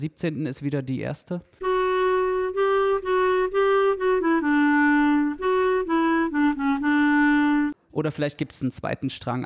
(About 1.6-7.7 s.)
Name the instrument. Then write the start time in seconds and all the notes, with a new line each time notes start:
clarinet
1.61 F#4
2.53 G4
3.02 F#4
3.51 G4
3.97 F#4
4.20 E4
4.41 D4
5.38 F#4
5.85 E4
6.30 D4
6.55 C#4
6.79 D4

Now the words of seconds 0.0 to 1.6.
17. ist wieder die erste?